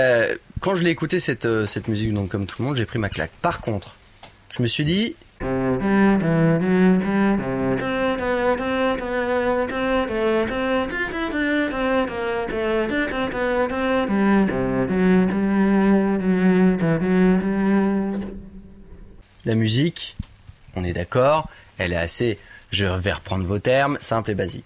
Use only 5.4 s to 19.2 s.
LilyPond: \new Staff \with { instrumentName = "cello" } { \time 4/4 \tempo 4 = 150 c4 g4 e4 fis4 | g4 c4 c'4 b4 | c'4 b4.~ b16 c'4 a16~ | a8. c'4 f'8 e'8 d'4 c'16~ |
c'8. ais4 a4 d'8 c'8 b16~ | b8. c'4 g4 c4 fis16~ | fis8. g2~ g16 fis4~ | fis8 e8 fis4 g2 | }